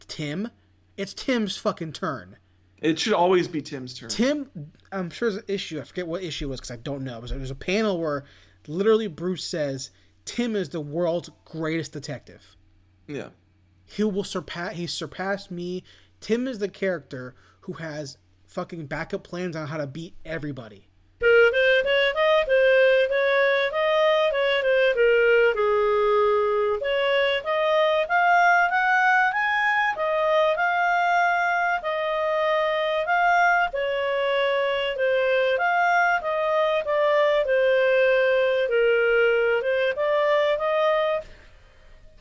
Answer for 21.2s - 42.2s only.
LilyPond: \new Staff \with { instrumentName = "clarinet" } { \time 4/4 \tempo 4 = 96 ais'8 c''8 cis''8 dis''8 c''4 cis''4 | dis''4 cis''8 c''8 ais'4 gis'4~ | gis'4 cis''4 dis''4 f''4 | fis''4 gis''4 dis''4 f''4~ |
f''4 dis''2 f''4 | cis''2 c''4 f''4 | dis''4 d''4 c''2 | ais'4. c''8 d''4 dis''4 | }